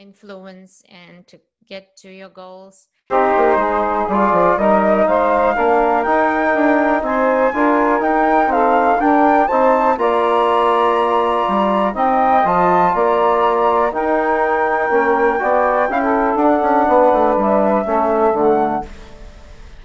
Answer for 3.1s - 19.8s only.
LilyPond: <<
  \new Staff \with { instrumentName = "flute" } { \time 4/4 \tempo 4 = 122 c''2 d''4 dis''4 | f''2 g''2 | gis''2 g''4 f''4 | g''4 a''4 ais''2~ |
ais''2 g''4 a''4 | ais''2 g''2~ | g''2. fis''4~ | fis''4 e''2 fis''4 | }
  \new Staff \with { instrumentName = "saxophone" } { \time 4/4 g'4 gis'2 ais'4 | c''4 ais'2. | c''4 ais'2 a'4 | ais'4 c''4 d''2~ |
d''2 dis''2 | d''2 ais'2~ | ais'4 d''4 f''16 a'4.~ a'16 | b'2 a'2 | }
  \new Staff \with { instrumentName = "trombone" } { \time 4/4 dis'2 f'4 dis'4~ | dis'4 d'4 dis'2~ | dis'4 f'4 dis'4 c'4 | d'4 dis'4 f'2~ |
f'2 dis'4 f'4~ | f'2 dis'2 | cis'4 fis'4 e'4 d'4~ | d'2 cis'4 a4 | }
  \new Staff \with { instrumentName = "bassoon" } { \time 4/4 c'8 ais8 gis4 g8 f8 g4 | gis4 ais4 dis'4 d'4 | c'4 d'4 dis'2 | d'4 c'4 ais2~ |
ais4 g4 c'4 f4 | ais2 dis'2 | ais4 b4 cis'4 d'8 cis'8 | b8 a8 g4 a4 d4 | }
>>